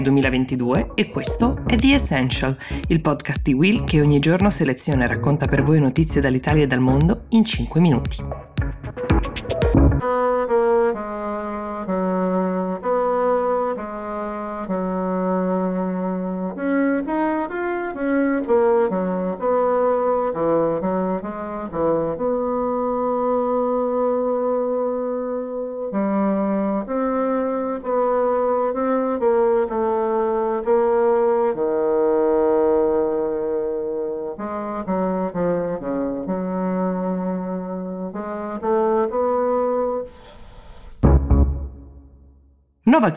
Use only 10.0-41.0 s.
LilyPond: \new Staff \with { instrumentName = "bassoon" } { \time 4/4 \tempo 4 = 64 b8 ais8 gis4 fis4 b4 | gis4 fis2 cis'8 dis'8 | f'8 cis'8 ais8 fis8 b4 e8 fis8 | gis8 e8 b2.~ |
b4 g4 c'4 b4 | c'8 ais8 a4 ais4 dis4~ | dis2 gis8 fis8 f8 cis8 | fis2 gis8 a8 b4 | }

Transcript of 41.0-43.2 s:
Novak